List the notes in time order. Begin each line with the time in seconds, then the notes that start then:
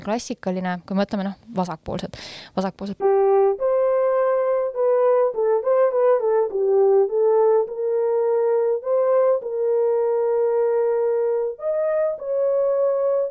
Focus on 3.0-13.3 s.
3.00 G4
3.58 C5
4.74 B4
5.34 A4
5.63 C5
5.91 B4
6.20 A4
6.50 G4
7.09 A4
7.67 A#4
8.82 C5
9.42 A#4
11.58 D#5
12.18 C#5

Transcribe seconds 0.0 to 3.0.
klassikaline, kui me mõtleme noh, vasakpoolsed, vasakpoolsed